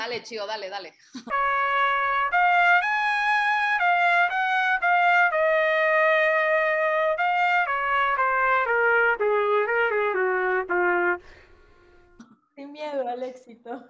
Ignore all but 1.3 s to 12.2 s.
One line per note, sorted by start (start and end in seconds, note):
1.30 2.30 C#5
2.31 2.81 F5
2.81 3.79 G#5
3.79 4.29 F5
4.29 4.79 F#5
4.81 5.31 F5
5.31 7.18 D#5
7.18 7.66 F5
7.66 8.16 C#5
8.17 8.66 C5
8.66 9.16 A#4
9.19 9.66 G#4
9.66 9.90 A#4
9.90 10.14 G#4
10.14 10.64 F#4
10.69 11.19 F4